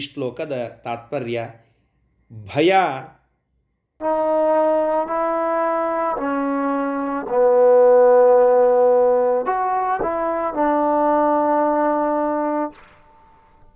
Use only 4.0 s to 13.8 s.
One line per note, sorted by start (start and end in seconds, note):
4.00 5.07 D#4
5.07 6.16 E4
6.17 7.26 C#4
7.29 9.45 B3
9.45 10.00 F#4
10.02 10.54 E4
10.54 12.72 D4